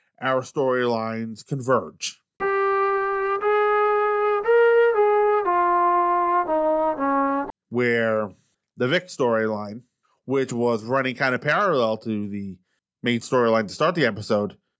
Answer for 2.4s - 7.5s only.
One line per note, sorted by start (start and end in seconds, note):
2.40 3.40 G4
3.41 4.43 G#4
4.44 4.94 A#4
4.94 5.45 G#4
5.45 6.46 F4
6.46 6.96 D#4
6.96 7.47 C#4